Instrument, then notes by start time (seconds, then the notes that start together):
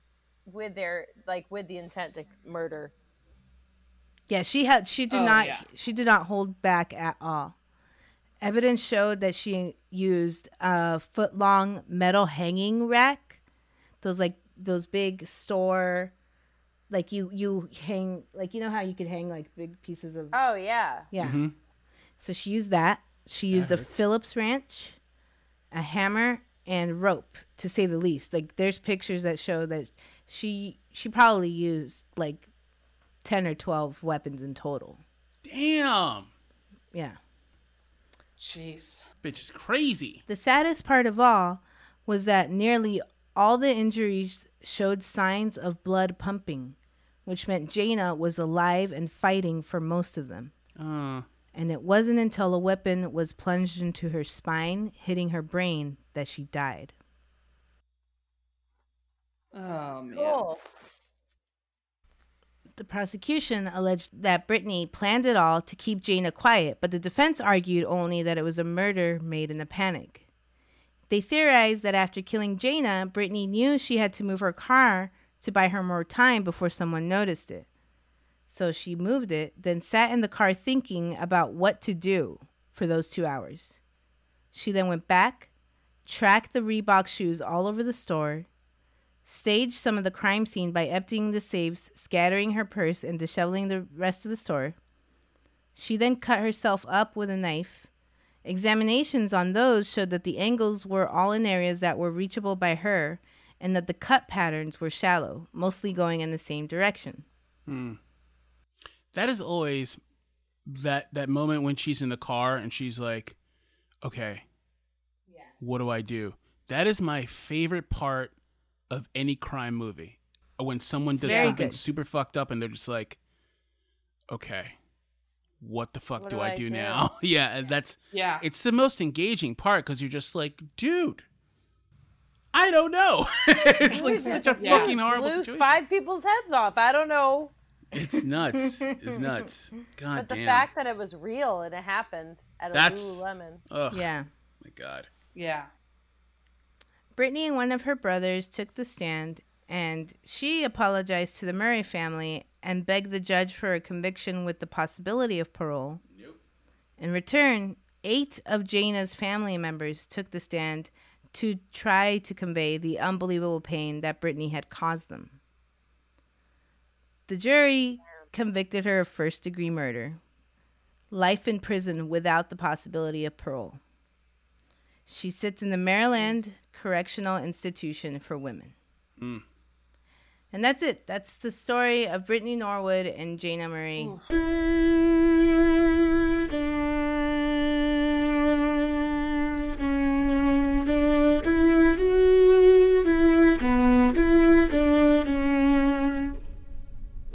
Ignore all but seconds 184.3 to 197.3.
viola
184.30 E4
186.50 D4
189.78 C#4
190.86 D4
191.45 E4
191.97 F#4
193.05 E4
193.60 B3
194.15 E4
194.70 D4
195.25 C#4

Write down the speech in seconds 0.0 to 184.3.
with their like with the intent to murder. Yeah, she had she did Oh, not yeah. she did not hold back at all. Evidence showed that she used a foot long metal hanging rack. Those like those big store like you you hang like you know how you could hang like big pieces of Oh yeah. yeah. Mm-hmm. So she used that. She used a. Phillips wrench, a hammer, and rope, to say the least. Like there's pictures that show that she she probably used like ten or twelve weapons in total. Damn. Yeah. Jeez. Bitch is crazy. The saddest part of all was that nearly all the injuries showed signs of blood pumping, which meant Jayna was alive and fighting for most of them. Uh, And it wasn't until a weapon was plunged into her spine, hitting her brain, that she died. Oh man. Cool. The prosecution alleged that Brittany planned it all to keep Jayna quiet, but the defense argued only that it was a murder made in a panic. They theorized that after killing Jayna, Brittany knew she had to move her car to buy her more time before someone noticed it. So she moved it, then sat in the car thinking about what to do for those two hours. She then went back, tracked the Reebok shoes all over the store, staged some of the crime scene by emptying the safes, scattering her purse, and disheveling the rest of the store. She then cut herself up with a knife. Examinations on those showed that the angles were all in areas that were reachable by her and that the cut patterns were shallow, mostly going in the same direction. Hmm. that is always that that moment when she's in the car and she's like, "Okay, what do I do?" That is my favorite part of any crime movie. Uh, when someone does very something good. super fucked up and they're just like, "Okay, what the fuck What do, do I I do do?" now?" yeah, that's Yeah. it's the most engaging part because you're just like, dude, I don't know. it's like such a Yeah. fucking horrible Blew situation. five people's heads off. I don't know. It's nuts. It's nuts. God But the damn. fact that it was real and it happened at a That's- Lululemon. Ugh. Yeah. My God. Yeah. Brittany and one of her brothers took the stand, and she apologized to the Murray family and begged the judge for a conviction with the possibility of parole. In return, eight of Jayna's family members took the stand to try to convey the unbelievable pain that Brittany had caused them. The jury convicted her of first degree murder, life in prison without the possibility of parole. She sits in the Maryland Correctional Institution for Women. Mm. And that's it. That's the story of Brittany Norwood and Jayna Murray,